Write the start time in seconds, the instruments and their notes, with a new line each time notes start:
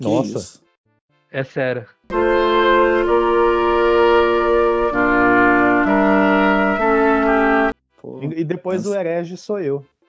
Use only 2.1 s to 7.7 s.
2.10 bassoon A3, clarinet F4, oboe C5, flute C5
3.06 bassoon A#3, oboe A#4, flute D5
4.90 bassoon A#2, clarinet D4, oboe F4
5.84 bassoon G3, oboe A#4, flute E5
6.77 bassoon A3, clarinet C#4, oboe A4
7.26 oboe G4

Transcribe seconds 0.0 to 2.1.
Que Nossa. isso? É sério.